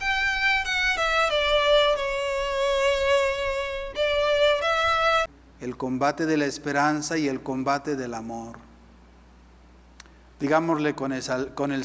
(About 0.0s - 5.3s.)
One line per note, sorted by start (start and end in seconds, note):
0.00 0.64 G5
0.64 0.97 F#5
0.97 1.29 E5
1.29 1.95 D5
1.95 3.93 C#5
3.95 4.61 D5
4.61 5.26 E5